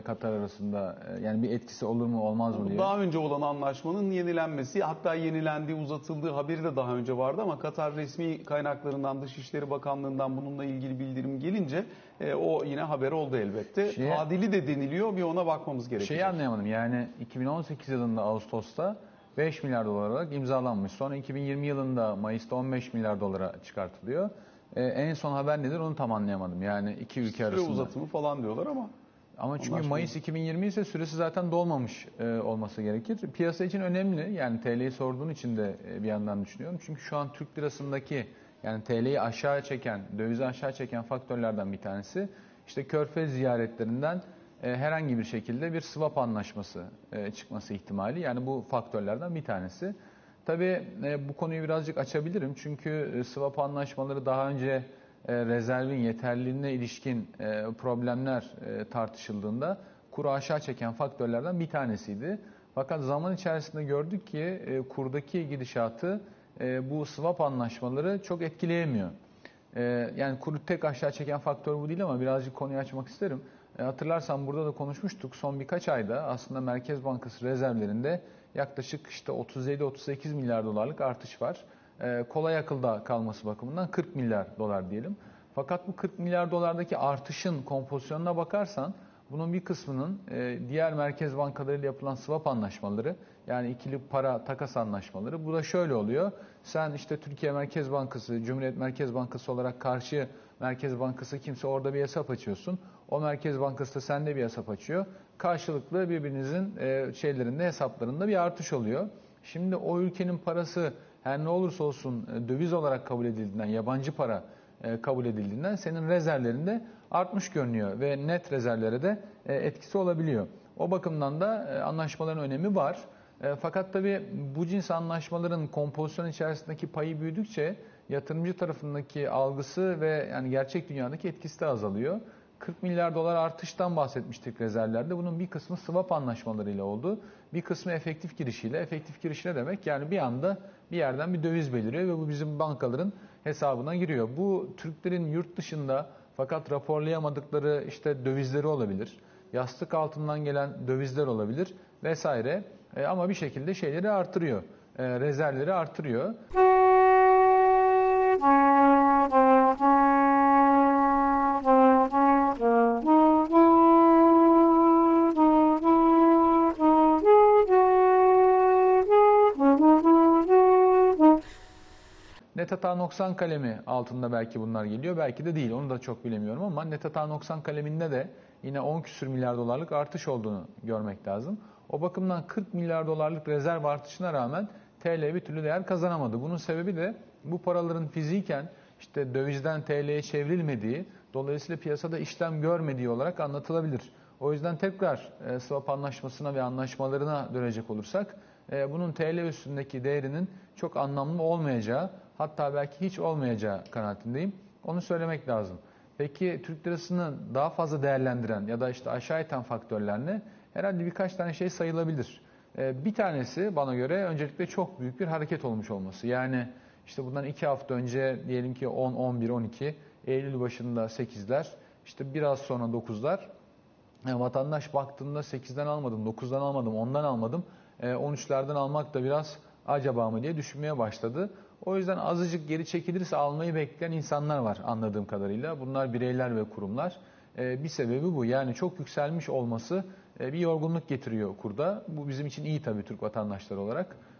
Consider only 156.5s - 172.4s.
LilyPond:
\new Staff \with { instrumentName = "saxophone" } { \time 4/4 \tempo 4 = 129 fis'1 | cis'2 c'4 cis'4~ | cis'2. c'4 | cis'4 ais4 dis'4 e'4~ |
e'2. dis'4 | e'2 dis'4 gis'4 | fis'2. gis'4 | cis'8 dis'8 e'4 fis'4. dis'8 | }